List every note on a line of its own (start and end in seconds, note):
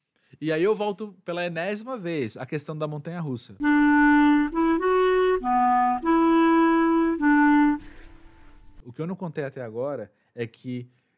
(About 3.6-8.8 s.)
3.60 4.49 D4
4.52 4.78 E4
4.78 5.38 F#4
5.40 5.99 B3
6.02 7.17 E4
7.17 7.77 D4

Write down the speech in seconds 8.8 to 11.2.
O que eu não contei até agora é que